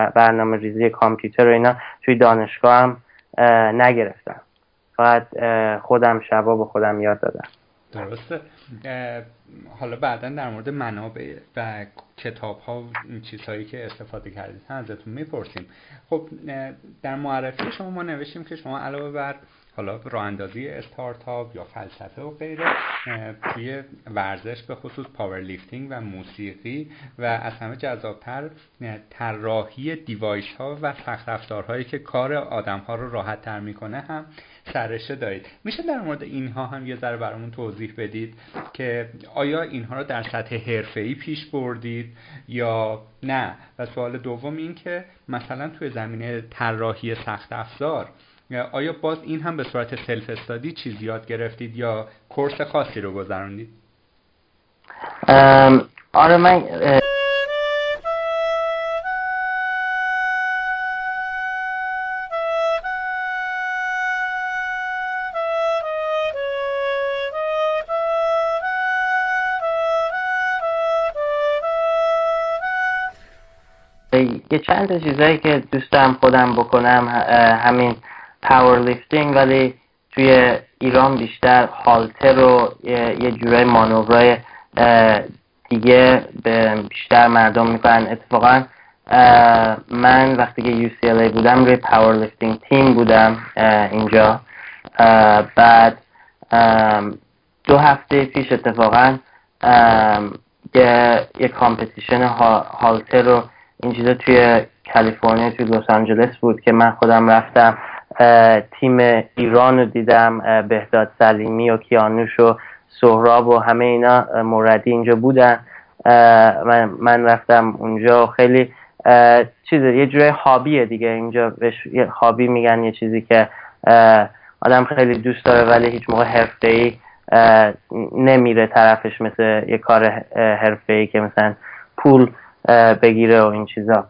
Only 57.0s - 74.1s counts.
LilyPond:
\new Staff \with { instrumentName = "clarinet" } { \time 4/4 \tempo 4 = 119 cis''4 d''4 e''2 | fis''1~ | fis''2~ fis''8 e''4 fis''8~ | fis''1~ |
fis''8 e''4 dis''4 cis''4.~ | cis''8 dis''4 e''4. fis''4~ | fis''4 e''4 fis''4 e''4 | d''4 e''2 fis''4 | }